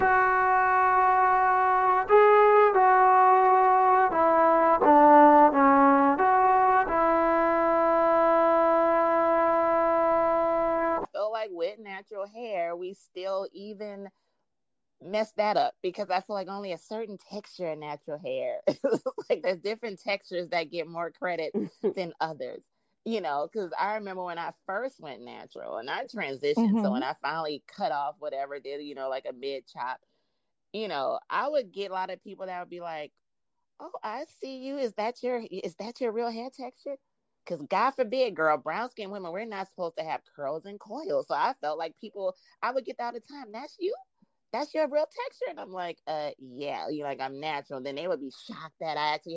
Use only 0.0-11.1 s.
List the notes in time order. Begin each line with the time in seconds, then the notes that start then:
0.00 F#4
2.08 G#4
2.74 F#4
4.11 E4
4.84 D4
5.52 C#4
6.18 F#4
6.88 E4